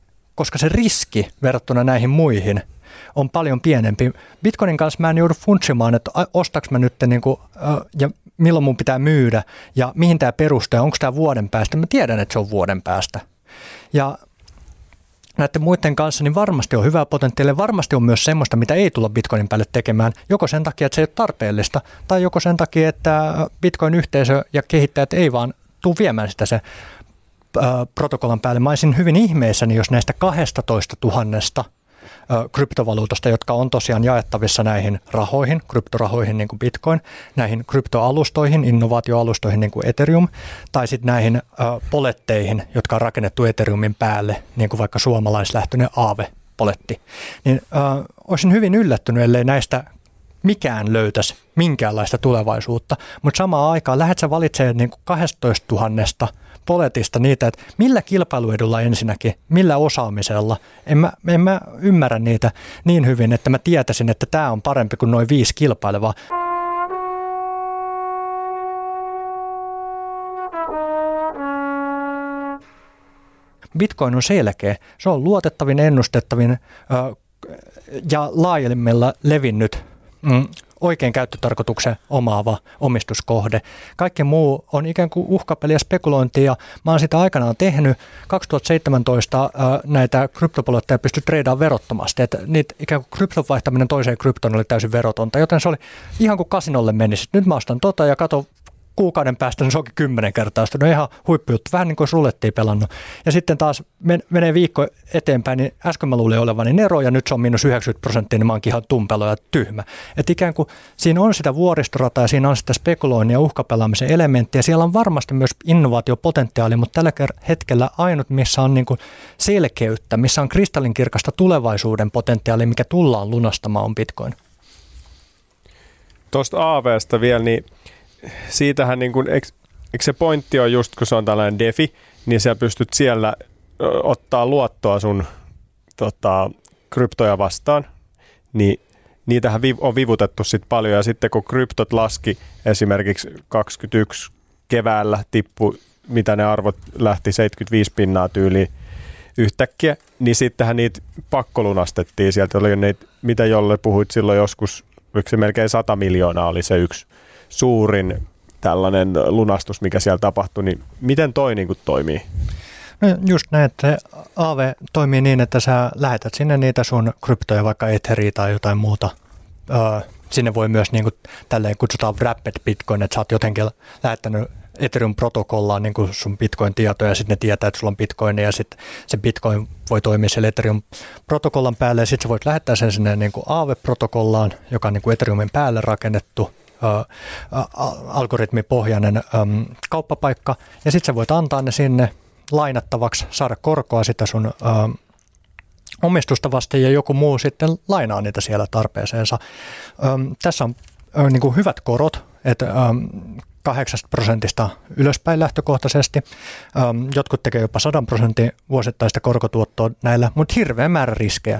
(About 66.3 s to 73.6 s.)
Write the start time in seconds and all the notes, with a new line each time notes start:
66.30 F4
66.89 F#4
70.52 E4
70.70 D#4
71.34 C#4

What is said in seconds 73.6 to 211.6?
Bitcoin on selkeä. Se on luotettavin, ennustettavin ja laajemmilla levinnyt mm, oikein käyttötarkoituksen omaava omistuskohde. Kaikki muu on ikään kuin uhkapeli ja spekulointi ja mä oon sitä aikanaan tehnyt. 2017 ää, näitä kryptopolotteja pystyi treidaamaan verottomasti, että niitä ikään kuin krypton vaihtaminen toiseen kryptoon oli täysin verotonta, joten se oli ihan kuin kasinolle menisi. Nyt mä ostan tota ja kato kuukauden päästä niin se onkin kymmenen kertaa. On ihan huippujuttu, vähän niin kuin rulettiin pelannut. Ja sitten taas men- menee viikko eteenpäin, niin äsken mä luulin olevani Nero ja nyt se on miinus 90 prosenttia, niin mä oonkin ihan tumpelo ja tyhmä. Et ikään kuin siinä on sitä vuoristorataa ja siinä on sitä spekuloinnin ja uhkapelaamisen elementtiä. Siellä on varmasti myös innovaatiopotentiaali, mutta tällä hetkellä ainut, missä on niin kuin selkeyttä, missä on kristallinkirkasta tulevaisuuden potentiaali, mikä tullaan lunastamaan, on Bitcoin. Tuosta AVstä vielä, niin siitähän niin kuin, eikö, eikö se pointti on just, kun se on tällainen defi, niin sä pystyt siellä ottaa luottoa sun tota, kryptoja vastaan, niin niitähän on vivutettu sit paljon ja sitten kun kryptot laski esimerkiksi 21 keväällä tippu, mitä ne arvot lähti 75 pinnaa tyyliin yhtäkkiä, niin sittenhän niitä pakkolunastettiin. Sieltä oli niitä, mitä jolle puhuit silloin joskus, yksi melkein 100 miljoonaa oli se yksi suurin tällainen lunastus, mikä siellä tapahtui, niin miten toi niin kuin toimii? No just näin, että Aave toimii niin, että sä lähetät sinne niitä sun kryptoja, vaikka Etheria tai jotain muuta. Öö, sinne voi myös niin kuin, tälleen kutsutaan wrapped bitcoin, että sä oot jotenkin lähettänyt Ethereum-protokollaan niin kuin sun Bitcoin-tietoja, ja sitten ne tietää, että sulla on Bitcoin, ja sitten se Bitcoin voi toimia siellä Ethereum-protokollan päälle, ja sitten sä voit lähettää sen sinne niin kuin Aave-protokollaan, joka on niin kuin Ethereumin päälle rakennettu, algoritmipohjainen kauppapaikka, ja sitten sä voit antaa ne sinne lainattavaksi, saada korkoa sitä sun omistusta vasten ja joku muu sitten lainaa niitä siellä tarpeeseensa. Tässä on niin kuin hyvät korot, että 8 prosentista ylöspäin lähtökohtaisesti. Jotkut tekee jopa 100 prosentin vuosittaista korkotuottoa näillä, mutta hirveä määrä riskejä.